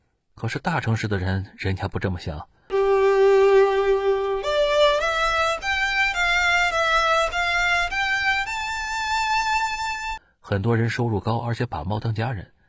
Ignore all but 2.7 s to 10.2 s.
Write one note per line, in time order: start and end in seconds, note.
2.70 4.43 G4
4.43 5.00 D5
5.00 5.57 E5
5.62 6.14 G5
6.14 6.71 F5
6.71 7.29 E5
7.32 7.89 F5
7.90 8.46 G5
8.46 10.18 A5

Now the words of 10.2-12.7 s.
很多人收入高，而且把猫当家人，